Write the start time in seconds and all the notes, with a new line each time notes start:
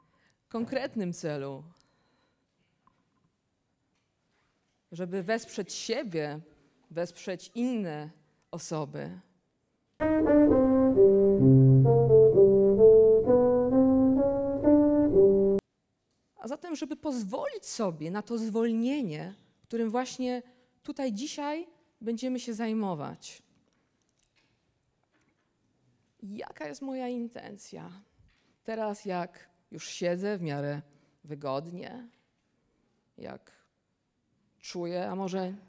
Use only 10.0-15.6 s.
10.00 D#4
10.26 D4
10.50 C4
10.95 G3
11.38 C3
11.85 A#3
12.08 A3
12.33 G3
12.77 A3
13.26 B3
13.70 C4
14.15 C#4
14.63 D4
15.13 G3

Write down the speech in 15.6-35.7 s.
A zatem, żeby pozwolić sobie na to zwolnienie, którym właśnie tutaj dzisiaj będziemy się zajmować. Jaka jest moja intencja? Teraz, jak już siedzę w miarę wygodnie, jak czuję, a może